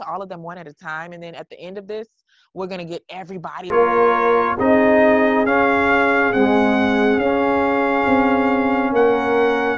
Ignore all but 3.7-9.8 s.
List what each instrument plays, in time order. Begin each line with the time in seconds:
3.70 tuba A#3, trombone F4, horn A#4, trumpet C#5
4.56 tuba C4, trombone D#4, horn G#4, trumpet D#5
5.46 trombone C#4, tuba C#4, trumpet F5
6.32 trombone G#3, tuba C4, trumpet F#5
7.17 tuba C#4, trombone C#4, trumpet F5
8.06 tuba C4
8.92 tuba A#3, horn A#4, trumpet F#5